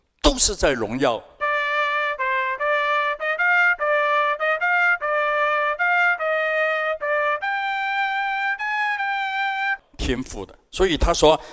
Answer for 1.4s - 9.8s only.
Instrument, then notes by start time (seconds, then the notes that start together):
trumpet
1.40 D5
2.18 C5
2.59 D5
3.19 D#5
3.38 F5
3.79 D5
4.39 D#5
4.60 F5
5.01 D5
5.78 F5
6.19 D#5
7.00 D5
7.41 G5
8.58 G#5
8.98 G5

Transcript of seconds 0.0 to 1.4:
都是在荣耀